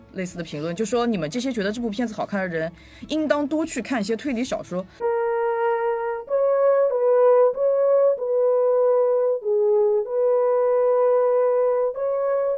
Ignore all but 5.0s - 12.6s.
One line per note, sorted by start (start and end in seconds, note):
5.00 6.26 A#4
6.27 6.90 C#5
6.90 7.53 B4
7.54 8.17 C#5
8.18 9.42 B4
9.42 10.05 G#4
10.05 11.94 B4
11.94 12.58 C#5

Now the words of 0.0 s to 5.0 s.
类似的评论，就说你们这些觉得这部片子好看的人，应当多去看一些推理小说。